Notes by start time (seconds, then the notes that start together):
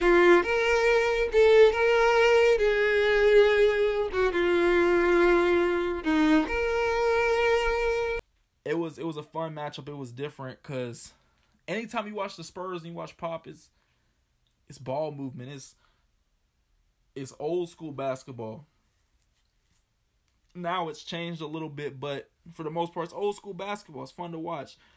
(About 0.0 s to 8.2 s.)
0.01 F4
0.43 A#4
1.32 A4
1.72 A#4
2.58 G#4
4.12 F#4
4.32 F4
6.03 D#4
6.47 A#4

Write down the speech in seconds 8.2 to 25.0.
it was it was a fun matchup. It was different because anytime you watch the Spurs and you watch Pop, it's it's ball movement. It's it's old school basketball now it's changed a little bit, but for the most part, it's old school basketball. It's fun to watch.